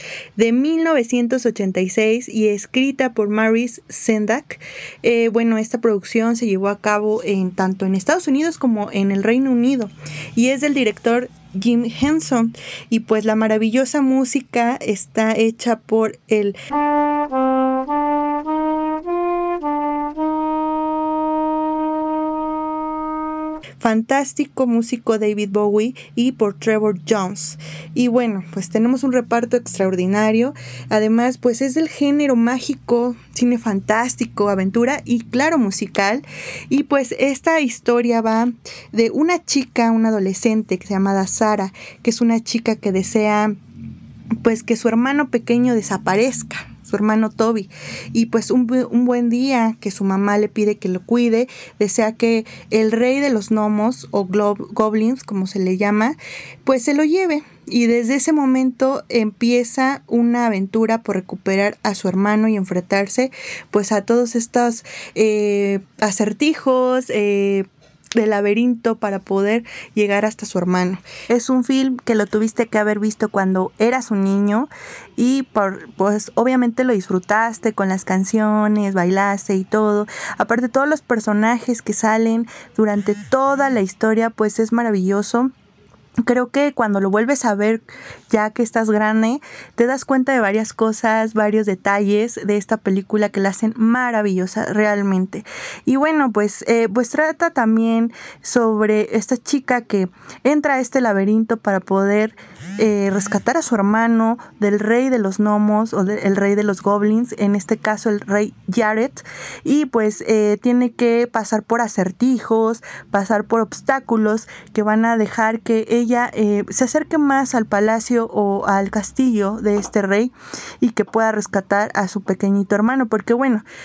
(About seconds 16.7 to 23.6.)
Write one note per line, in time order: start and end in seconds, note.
16.70 17.28 D4
17.28 17.85 C4
17.85 18.43 D4
18.43 19.00 D#4
19.01 19.58 F4
19.58 20.12 D4
20.12 23.59 D#4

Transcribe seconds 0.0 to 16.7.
de 1986 y escrita por Maurice Sendak. Eh, bueno, esta producción se llevó a cabo en tanto en Estados Unidos como en el Reino Unido y es del director Jim Henson. Y pues la maravillosa música está hecha por el